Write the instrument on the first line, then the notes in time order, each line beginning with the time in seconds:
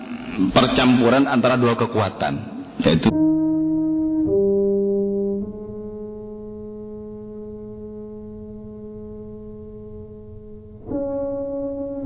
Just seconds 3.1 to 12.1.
tuba
3.10 D#4
4.26 G3
5.40 G#3
10.89 C#4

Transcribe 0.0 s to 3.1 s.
percampuran antara dua kekuatan, yaitu